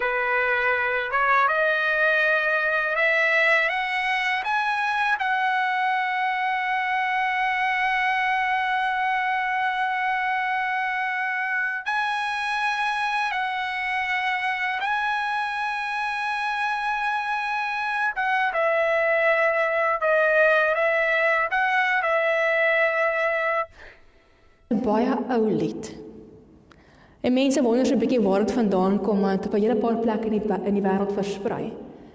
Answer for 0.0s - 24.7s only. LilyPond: \new Staff \with { instrumentName = "trumpet" } { \time 4/4 \tempo 4 = 81 b'4. cis''8 dis''2 | e''4 fis''4 gis''4 fis''4~ | fis''1~ | fis''1 |
gis''2 fis''2 | gis''1~ | gis''8 fis''8 e''2 dis''4 | e''4 fis''8. e''2~ e''16 | }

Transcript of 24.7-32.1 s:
is 'n baie ou lied. En mense wonder so 'n bietjie waar dit vandaan kom, want dit op 'n hele paar plekke in die in die wêreld versprei.